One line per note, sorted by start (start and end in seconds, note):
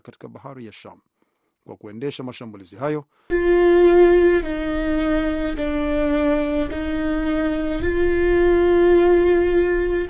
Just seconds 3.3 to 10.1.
3.30 4.43 F4
4.43 5.56 D#4
5.56 6.70 D4
6.70 7.82 D#4
7.82 10.08 F4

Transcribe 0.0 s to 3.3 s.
katika bahari ya Sham. Kwa kuendesha mashambulizi hayo,